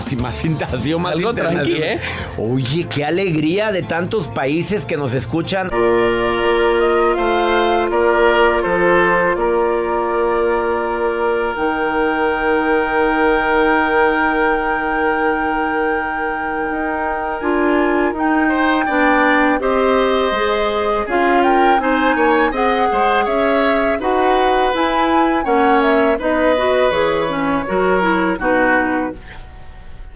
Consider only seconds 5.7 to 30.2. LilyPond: <<
  \new Staff \with { instrumentName = "flute" } { \time 4/4 \tempo 4 = 82 d''4. dis''8 f''4 d''4 | c''4 d''2. | g''1~ | g''1 |
gis''4 g''2 dis''4~ | dis''4 f''8 g''8 gis''4 fis''4 | e''4 fis''4 gis''4 fis''8 e''8 | dis''4 cis''2 b'4 | }
  \new Staff \with { instrumentName = "oboe" } { \time 4/4 ais'2 c''4 ais'4 | a'4 ais'2.~ | ais'1~ | ais'1~ |
ais'4. c''8 d''4 c''4~ | c''4 gis'8 ais'8 c''8 cis''8 dis''8 c''8 | cis''4 b'2 cis''4 | b'2 ais'4 fis'4 | }
  \new Staff \with { instrumentName = "clarinet" } { \time 4/4 f'1~ | f'1 | dis'1~ | dis'1 |
f'4 dis'4 d'4 g'4 | gis'4 f'4 dis'4 gis'4~ | gis'4 fis'4 e'4 cis'4 | dis'8 fis'8 gis'8 cis'8 fis'8 e'8 dis'4 | }
  \new Staff \with { instrumentName = "bassoon" } { \time 4/4 ais,4 ais4 a4 ais4 | f4 ais2. | dis1~ | dis2. dis'4 |
d'4 dis'4 b4 c'4 | gis4 cis'4 c'8 ais8 c'8 gis8 | cis'4 dis'4 e'4 ais4 | b4 e4 fis4 b,4 | }
>>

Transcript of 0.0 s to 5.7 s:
más invitación, más Algo tranqui, ¿eh? Oye, qué alegría de tantos países que nos escuchan.